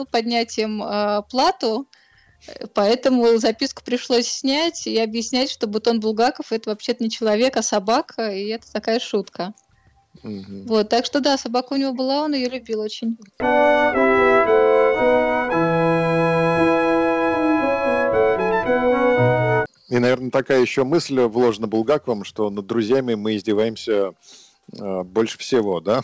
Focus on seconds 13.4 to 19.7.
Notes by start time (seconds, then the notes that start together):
13.40 B3 D4 D5 F#5
13.92 C4 E4 G4 E5
14.17 B3
14.45 A3 C5 F#5
14.94 B3 D#4 B4
15.50 E3 E4 G#5
16.56 E4
17.32 D#4
17.59 C#4 C#5
17.85 B3
18.12 A3 F#5
18.36 F#3 A4 G#5
18.51 A5
18.63 B3 B4 F#5
18.90 C#4
19.15 B2 D#4
19.40 A4